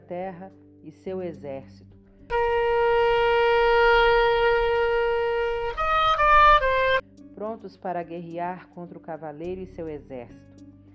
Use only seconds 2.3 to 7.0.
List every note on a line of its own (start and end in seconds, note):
2.30 5.73 A#4
5.76 6.17 D#5
6.17 6.60 D5
6.61 7.00 C5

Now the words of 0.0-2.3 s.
terra e seu exército,